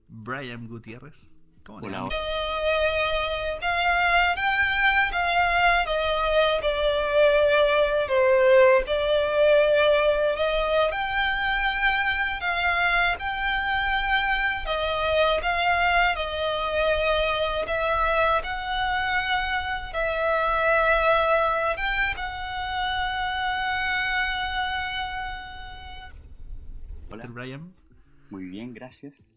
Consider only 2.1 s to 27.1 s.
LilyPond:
\new Staff \with { instrumentName = "violin" } { \time 4/4 \tempo 4 = 80 dis''2 f''4 g''4 | f''4 dis''4 d''2 | c''4 d''2 dis''8. g''16~ | g''4.~ g''16 f''4 g''4~ g''16~ |
g''8. dis''4 f''4 dis''4~ dis''16~ | dis''8. e''4 fis''2 e''16~ | e''2~ e''16 g''8 fis''4~ fis''16~ | fis''1 | }